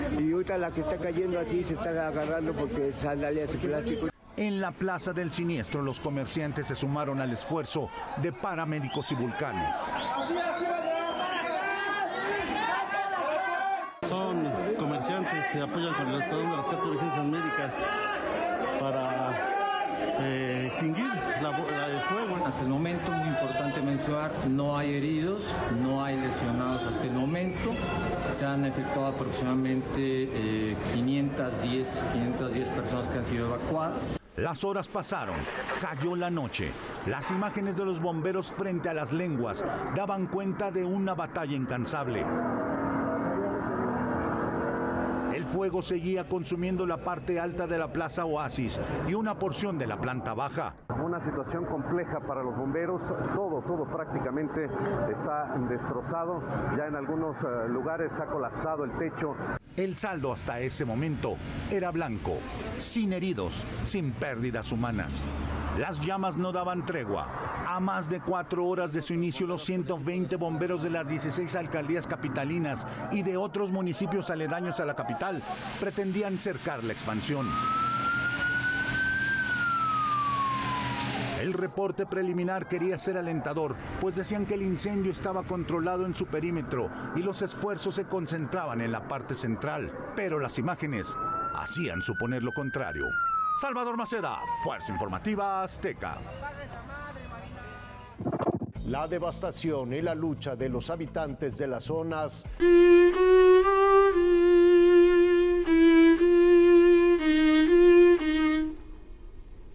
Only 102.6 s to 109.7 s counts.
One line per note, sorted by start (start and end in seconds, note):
102.60 103.11 F4
103.14 103.63 F#4
103.63 104.12 G4
104.12 105.64 F4
105.66 106.17 E4
106.18 107.19 F4
107.19 107.67 D#4
107.67 108.18 F4
108.19 108.70 D#4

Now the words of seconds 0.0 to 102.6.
Y ahorita la que está cayendo así se está agarrando porque es sandalias y plástico. En la plaza del siniestro, los comerciantes se sumaron al esfuerzo de paramédicos y vulcanos. Son comerciantes que apoyan con el Estado de las cuatro urgencias médicas para eh, extinguir la, la, el fuego. Hasta el momento, muy importante mencionar, no hay heridos, no hay lesionados hasta el momento. Se han efectuado aproximadamente eh, 510, 510 personas que han sido evacuadas. Las horas pasaron, cayó la noche. Las imágenes de los bomberos frente a las lenguas daban cuenta de una batalla incansable. El fuego seguía consumiendo la parte alta de la Plaza Oasis y una porción de la planta baja. Una situación compleja para los bomberos. Todo, todo prácticamente está destrozado. Ya en algunos uh, lugares ha colapsado el techo. El saldo hasta ese momento era blanco, sin heridos, sin pérdidas humanas. Las llamas no daban tregua. A más de cuatro horas de su inicio, los 120 bomberos de las 16 alcaldías capitalinas y de otros municipios aledaños a la capital pretendían cercar la expansión. El reporte preliminar quería ser alentador, pues decían que el incendio estaba controlado en su perímetro y los esfuerzos se concentraban en la parte central, pero las imágenes hacían suponer lo contrario. Salvador Maceda, Fuerza Informativa Azteca. La devastación y la lucha de los habitantes de las zonas